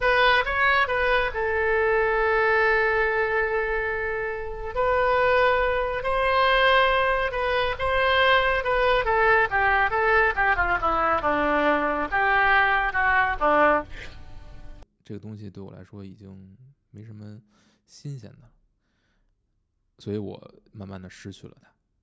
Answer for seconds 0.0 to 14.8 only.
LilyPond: \new Staff \with { instrumentName = "oboe" } { \time 4/4 \tempo 4 = 139 b'4 cis''4 b'4 a'4~ | a'1~ | a'2. b'4~ | b'2 c''2~ |
c''4 b'4 c''2 | b'4 a'4 g'4 a'4 | g'8 f'8 e'4 d'2 | g'2 fis'4 d'4 | }